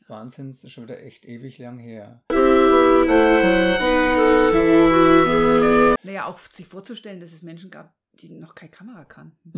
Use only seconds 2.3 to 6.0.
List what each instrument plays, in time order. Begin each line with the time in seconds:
2.30 bassoon C4, viola E4, clarinet G4, oboe E5
2.69 bassoon B3
3.06 bassoon A3, clarinet C5, oboe F#5
3.41 bassoon F#3
3.78 bassoon B3, viola D#4, clarinet B4
4.16 clarinet A4
4.51 bassoon E3, viola E4, oboe E5
4.90 clarinet F#4
5.25 viola B3, clarinet G#4
5.61 oboe D5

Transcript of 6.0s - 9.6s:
Naja, auch sich vorzustellen, dass es Menschen gab, die noch keine Kamera kannten.